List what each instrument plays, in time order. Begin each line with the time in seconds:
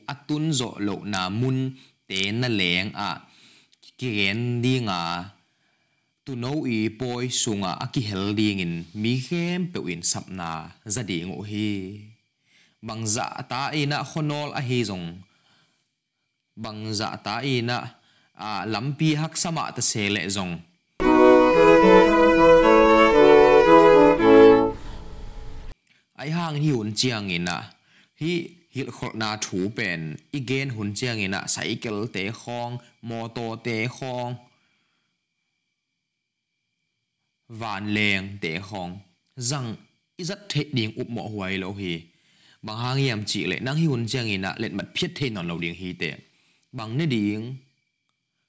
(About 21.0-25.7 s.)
21.00 bassoon B2, saxophone D#4, violin F#4 B4
21.53 bassoon E3, saxophone E4, violin G#4
21.80 bassoon F#3, violin A4
22.04 bassoon G#3, violin B4
22.36 bassoon E3
22.61 bassoon A3, violin C#5
22.88 violin A4
23.10 bassoon D3, saxophone F#4, violin B4
23.63 bassoon E3, saxophone E4, violin G#4
23.91 saxophone D4
24.17 bassoon A2, saxophone C#4, violin E4 A4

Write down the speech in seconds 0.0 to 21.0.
atun zo lo na mun te na leng a ki gen di nga tu no i poi sunga aki hel ding in mi khem pe in sapna za ding bằng dạ bang za ta ina khonol a hi zong. Bang za ta ina a lampi hắc sama ta se lệ zong.